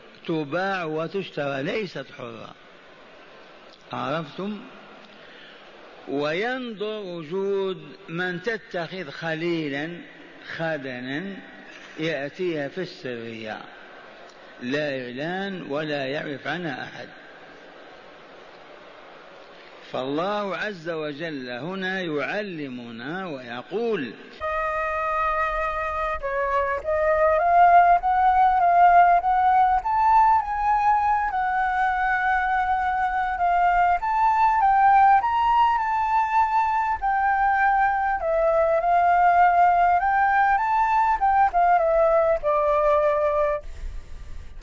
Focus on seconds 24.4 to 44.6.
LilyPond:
\new Staff \with { instrumentName = "flute" } { \time 4/4 \tempo 4 = 100 dis''2. cis''4 | dis''4 f''4 fis''4 f''4 | fis''4 a''4 gis''4. fis''8~ | fis''2. f''4 |
a''4 g''4 ais''4 a''4~ | a''4 g''2 e''4 | f''2 g''4 a''4 | g''8 f''8 e''4 d''2 | }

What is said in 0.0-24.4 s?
تباع وتشترى ليست حرة. عرفتم؟ وينظر وجود من تتخذ خليلا خدنا يأتيها في السرية. لا إعلان ولا يعرف عنها أحد. فالله عز وجل هنا يعلمنا ويقول